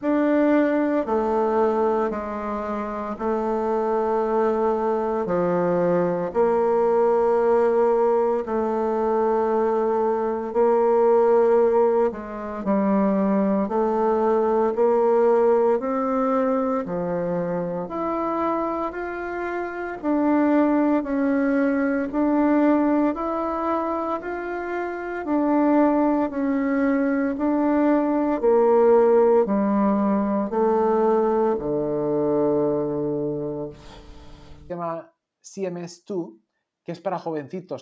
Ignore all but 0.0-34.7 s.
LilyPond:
\new Staff \with { instrumentName = "bassoon" } { \time 4/4 \tempo 4 = 57 d'4 a4 gis4 a4~ | a4 f4 ais2 | a2 ais4. gis8 | g4 a4 ais4 c'4 |
f4 e'4 f'4 d'4 | cis'4 d'4 e'4 f'4 | d'4 cis'4 d'4 ais4 | g4 a4 d2 | }